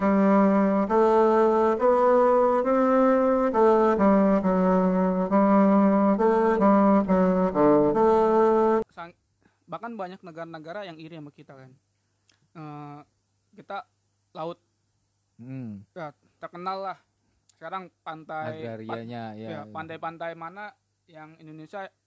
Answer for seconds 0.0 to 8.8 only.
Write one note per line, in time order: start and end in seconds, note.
0.00 0.87 G3
0.88 1.76 A3
1.78 2.63 B3
2.63 3.51 C4
3.52 3.96 A3
3.97 4.41 G3
4.42 5.29 F#3
5.29 6.17 G3
6.17 6.59 A3
6.59 7.03 G3
7.07 7.51 F#3
7.53 7.93 D3
7.93 8.82 A3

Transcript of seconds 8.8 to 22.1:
sang- bahkan banyak negara-negara yang iri sama kita kan. Eh, kita laut hmm, ya, terkenal lah. Sekarang pantai agrarianya pan- ya, ya, pantai-pantai mana yang Indonesia